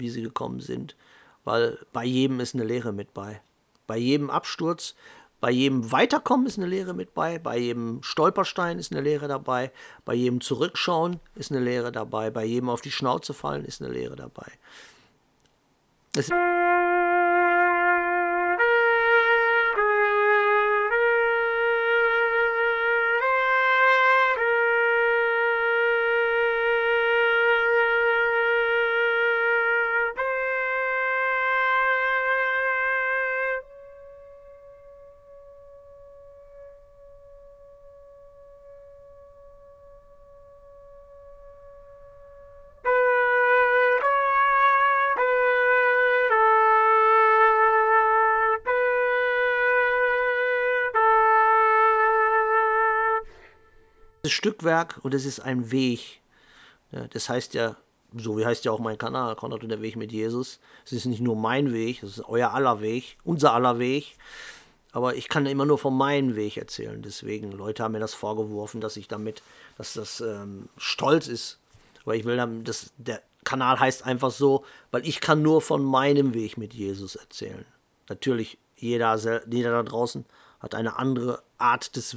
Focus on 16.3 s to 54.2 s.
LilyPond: \new Staff \with { instrumentName = "trumpet" } { \time 4/4 \tempo 4 = 52 f'2 ais'4 gis'4 | ais'2 c''4 ais'4~ | ais'1 | c''2. cis''4~ |
cis''1~ | cis''2. b'4 | cis''4 b'4 a'2 | b'2 a'2 | }